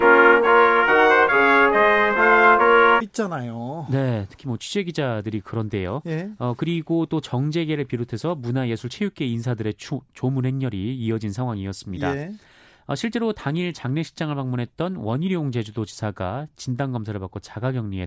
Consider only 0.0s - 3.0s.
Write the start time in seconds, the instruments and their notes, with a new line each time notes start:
0.00 bassoon A#3, trombone C#4, trumpet F4 A#4
0.42 trombone F4, trumpet A#4 C#5
0.86 bassoon D#3, trombone F#4, trumpet F#5
1.09 trumpet C5
1.27 bassoon C#3, trombone G#4, trumpet C#5 F5
1.71 bassoon G#3, trumpet C5 D#5
2.15 bassoon A3, trombone F4, trumpet F5
2.57 bassoon A#3, trumpet A#4 C#5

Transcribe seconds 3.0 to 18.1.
있잖아요. 네, 특히 뭐 취재 기자들이 그런데요. 예. 어, 그리고 또 정재계를 비롯해서 문화예술 체육계 인사들의 추, 조문 행렬이 이어진 상황이었습니다. 예. 어, 실제로 당일 장례식장을 방문했던 원희룡 제주도지사가 진단검사를 받고 자가격리에